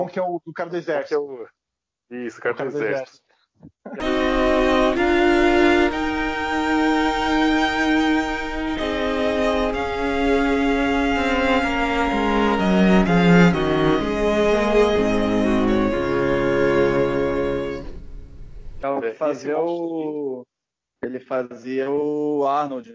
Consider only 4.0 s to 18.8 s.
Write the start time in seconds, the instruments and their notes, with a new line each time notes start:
4.00 cello C4, viola D#4, violin F#4 D#5
4.94 cello D4, viola F4, violin A#4 F5
5.90 cello D#4, viola D#4, violin G5
8.77 cello C4, violin G#4 D#5
9.73 cello C#4, viola C#4, violin F5
11.16 cello C4
11.63 cello A#3, violin A#4
12.11 cello G#3
12.58 cello F#3, violin D#5
13.06 cello F3, violin G#4 F5
13.53 cello D#3, violin F#4 D#5
13.99 cello G#3, violin G#4
14.51 viola A#3
14.96 cello G#2, viola C4
15.43 violin F#4
15.67 violin C#5
15.90 cello C#3, viola G#3, violin F4